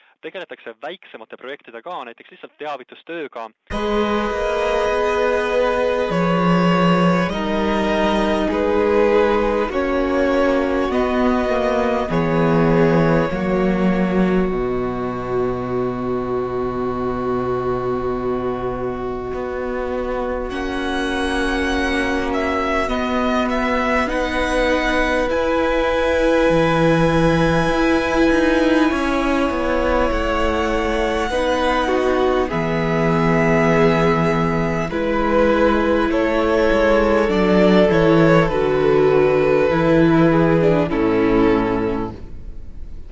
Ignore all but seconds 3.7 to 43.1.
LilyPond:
<<
  \new Staff \with { instrumentName = "violin" } { \time 4/4 \tempo 4 = 50 dis''2 cis''4 dis''4 | b'4 cis''4 dis''4 cis''4~ | cis''4 dis''2.~ | dis''2 fis''4. e''8 |
dis''8 e''8 fis''4 gis''2~ | gis''2 fis''2 | e''2 b'4 cis''4 | d''8 cis''8 b'2 a'4 | }
  \new Staff \with { instrumentName = "violin" } { \time 4/4 b'2. ais'4 | gis'4 fis'2 gis'4 | fis'1~ | fis'1~ |
fis'4 b'2.~ | b'4 cis''2 b'8 fis'8 | gis'2 b'4 a'4~ | a'2~ a'8 gis'8 e'4 | }
  \new Staff \with { instrumentName = "viola" } { \time 4/4 gis'2. dis'4~ | dis'4 cis'4 b8 ais8 b4 | ais4 b2.~ | b2 cis'2 |
b4 dis'4 e'2~ | e'2. dis'4 | b2 e'2 | d'8 e'8 fis'4 e'8. d'16 cis'4 | }
  \new Staff \with { instrumentName = "cello" } { \time 4/4 gis8 ais8 b4 f4 g4 | gis4 ais4 b4 e4 | fis4 b,2.~ | b,4 b4 ais2 |
b2 e'4 e4 | e'8 dis'8 cis'8 b8 a4 b4 | e2 gis4 a8 gis8 | fis8 e8 d4 e4 a,4 | }
>>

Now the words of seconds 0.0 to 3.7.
tegeletakse väiksemate projektidega ka, näiteks lihtsalt teavitustööga,